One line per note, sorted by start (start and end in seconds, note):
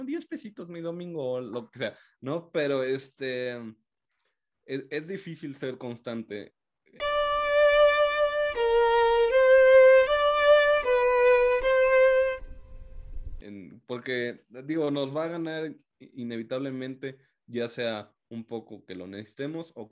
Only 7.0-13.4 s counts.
7.00 8.54 D5
8.55 9.30 A#4
9.30 10.06 C5
10.06 10.83 D5
10.84 11.61 B4
11.62 12.38 C5